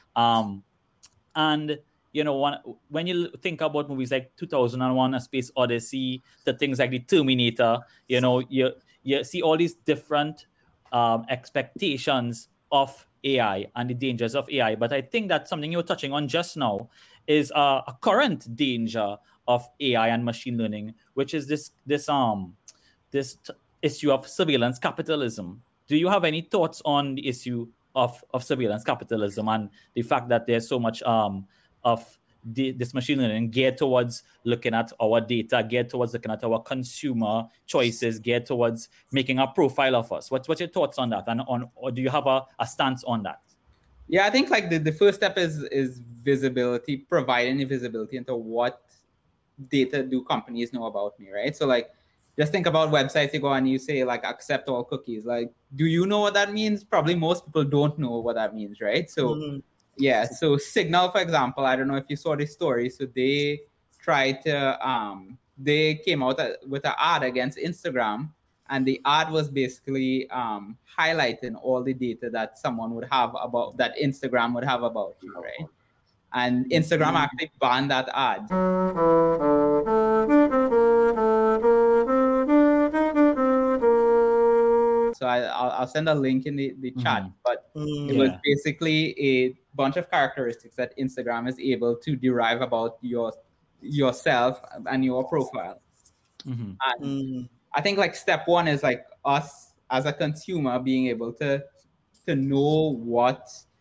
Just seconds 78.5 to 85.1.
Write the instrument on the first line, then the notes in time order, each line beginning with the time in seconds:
bassoon
78.50 F#3
78.94 E3
79.38 D3
79.85 A3
80.27 D4
80.50 C4
80.69 A#3
81.15 A3
81.61 A#3
82.05 C4
82.46 D4
82.92 D#4
83.13 D4
83.35 C4
83.80 A#3